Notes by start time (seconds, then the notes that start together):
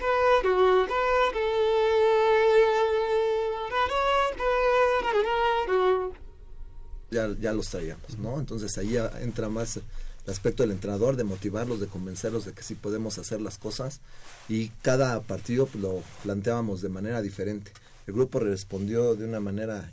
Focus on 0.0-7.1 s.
0.00 B4
0.43 F#4
0.89 B4
1.33 A4
3.70 B4
3.89 C#5
4.38 B4
5.02 A#4
5.13 G#4
5.24 A#4
5.67 F#4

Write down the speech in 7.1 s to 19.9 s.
ya, ya los traíamos, ¿no? Entonces ahí entra más el aspecto del entrenador, de motivarlos, de convencerlos de que sí podemos hacer las cosas. Y cada partido pues, lo planteábamos de manera diferente. El grupo respondió de una manera